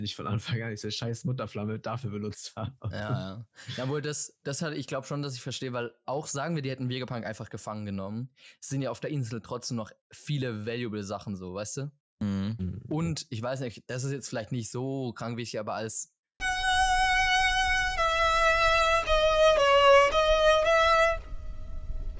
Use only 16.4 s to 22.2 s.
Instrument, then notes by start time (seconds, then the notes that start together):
violin
16.40 F#5
17.97 E5
19.06 D#5
19.57 C#5
20.11 D#5
20.64 E5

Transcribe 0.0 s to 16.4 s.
nicht von Anfang an diese scheiß Mutterflamme dafür benutzt haben? ja, ja. Ja, wohl, das, das hat, ich glaube schon, dass ich verstehe, weil auch sagen wir, die hätten Vegapunk einfach gefangen genommen, es sind ja auf der Insel trotzdem noch viele valuable Sachen so, weißt du? Mhm. Und ich weiß nicht, das ist jetzt vielleicht nicht so krank wichtig, aber als